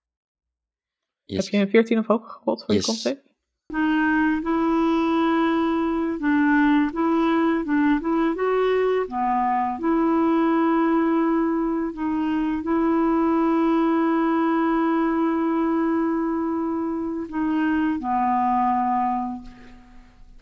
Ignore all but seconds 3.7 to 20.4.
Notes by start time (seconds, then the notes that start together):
3.70 D#4
4.41 E4
6.19 D4
6.93 E4
7.64 D4
8.00 E4
8.34 F#4
9.07 B3
9.79 E4
11.93 D#4
12.63 E4
17.29 D#4
17.99 B3